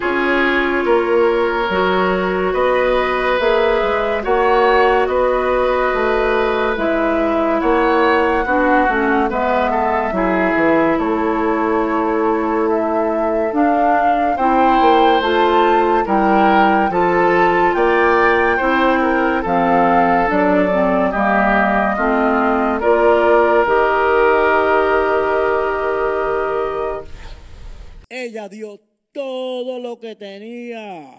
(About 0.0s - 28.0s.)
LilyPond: <<
  \new Staff \with { instrumentName = "flute" } { \time 4/4 \tempo 4 = 71 cis''2. dis''4 | e''4 fis''4 dis''2 | e''4 fis''2 e''4~ | e''4 cis''2 e''4 |
f''4 g''4 a''4 g''4 | a''4 g''2 f''4 | d''4 dis''2 d''4 | dis''1 | }
  \new Staff \with { instrumentName = "oboe" } { \time 4/4 gis'4 ais'2 b'4~ | b'4 cis''4 b'2~ | b'4 cis''4 fis'4 b'8 a'8 | gis'4 a'2.~ |
a'4 c''2 ais'4 | a'4 d''4 c''8 ais'8 a'4~ | a'4 g'4 f'4 ais'4~ | ais'1 | }
  \new Staff \with { instrumentName = "clarinet" } { \time 4/4 f'2 fis'2 | gis'4 fis'2. | e'2 d'8 cis'8 b4 | e'1 |
d'4 e'4 f'4 e'4 | f'2 e'4 c'4 | d'8 c'8 ais4 c'4 f'4 | g'1 | }
  \new Staff \with { instrumentName = "bassoon" } { \time 4/4 cis'4 ais4 fis4 b4 | ais8 gis8 ais4 b4 a4 | gis4 ais4 b8 a8 gis4 | fis8 e8 a2. |
d'4 c'8 ais8 a4 g4 | f4 ais4 c'4 f4 | fis4 g4 a4 ais4 | dis1 | }
>>